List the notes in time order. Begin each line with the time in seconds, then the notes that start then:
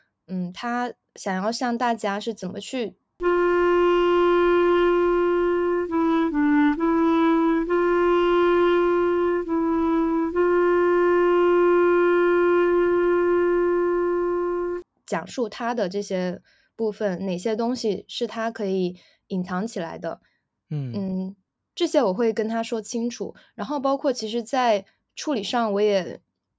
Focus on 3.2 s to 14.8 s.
3.20 F4
5.88 E4
6.30 D4
6.76 E4
7.66 F4
9.44 E4
10.32 F4